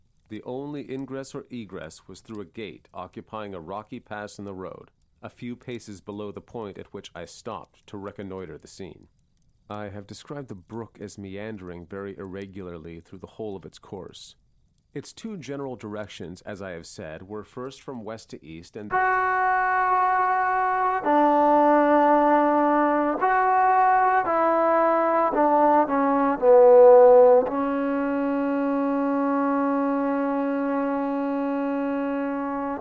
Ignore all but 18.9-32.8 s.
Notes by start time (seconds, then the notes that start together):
18.91 F#4
21.03 D4
23.21 F#4
24.25 E4
25.33 D4
25.87 C#4
26.39 B3
27.47 C#4